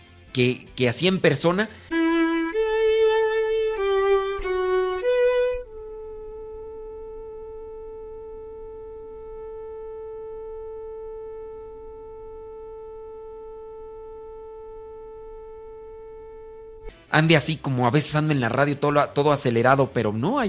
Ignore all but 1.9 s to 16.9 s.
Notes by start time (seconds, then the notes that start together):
1.90 E4
2.52 A4
3.76 G4
4.43 F#4
5.02 B4
5.64 A4